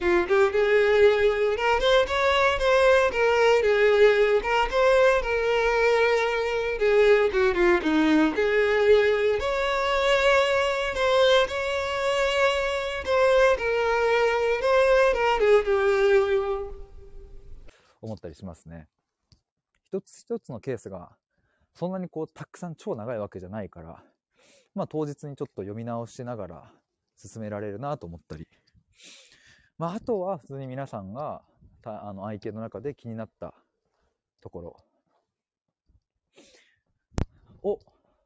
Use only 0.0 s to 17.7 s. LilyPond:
\new Staff \with { instrumentName = "violin" } { \time 4/4 \tempo 4 = 115 f'8 g'8 gis'2 ais'8 c''8 | cis''4 c''4 ais'4 gis'4~ | gis'8 ais'8 c''4 ais'2~ | ais'4 gis'4 fis'8 f'8 dis'4 |
gis'2 cis''2~ | cis''4 c''4 cis''2~ | cis''4 c''4 ais'2 | c''4 ais'8 gis'8 g'2 | }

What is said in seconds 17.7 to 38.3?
思ったりしますね。一つ一つのケースがそんなにこうたくさん超長いわけじゃないから、まあ当日にちょっと読み直しながら進められるなと思ったり。まああとは普通に皆さんがあの愛犬の中で気になったところを